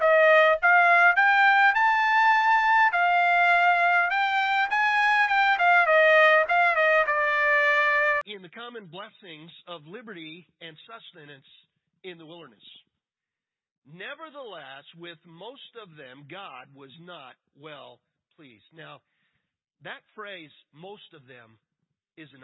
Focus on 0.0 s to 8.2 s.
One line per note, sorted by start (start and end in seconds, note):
0.00 0.59 D#5
0.62 1.15 F5
1.15 1.74 G5
1.74 2.92 A5
2.92 4.10 F5
4.10 4.69 G5
4.70 5.28 G#5
5.28 5.57 G5
5.58 5.86 F5
5.86 6.45 D#5
6.48 6.75 F5
6.75 7.05 D#5
7.06 8.21 D5